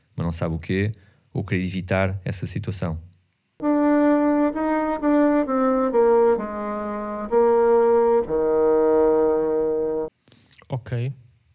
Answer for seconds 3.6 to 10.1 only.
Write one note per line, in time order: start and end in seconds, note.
3.60 4.52 D4
4.53 4.99 D#4
5.00 5.46 D4
5.46 5.92 C4
5.92 6.37 A#3
6.37 7.29 G#3
7.30 8.22 A#3
8.27 10.08 D#3